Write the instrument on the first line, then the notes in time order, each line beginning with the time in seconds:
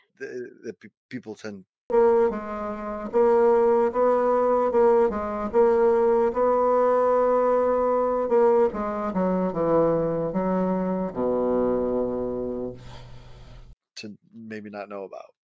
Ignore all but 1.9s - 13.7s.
bassoon
1.90 A#3
2.30 G#3
3.11 A#3
3.92 B3
4.71 A#3
5.09 G#3
5.52 A#3
6.33 B3
8.28 A#3
8.73 G#3
9.13 F#3
9.53 E3
10.32 F#3
11.13 B2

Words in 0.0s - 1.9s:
that, that pe- people tend